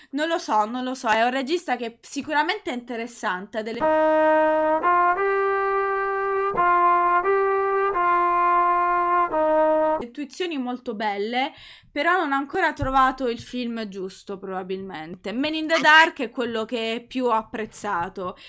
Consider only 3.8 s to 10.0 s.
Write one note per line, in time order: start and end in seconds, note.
3.80 4.82 D#4
4.82 5.16 F4
5.16 6.54 G4
6.56 7.23 F4
7.23 7.92 G4
7.93 9.30 F4
9.30 9.99 D#4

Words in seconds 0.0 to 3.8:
non lo so, non lo so, è un regista che sicuramente è interessante, ha delle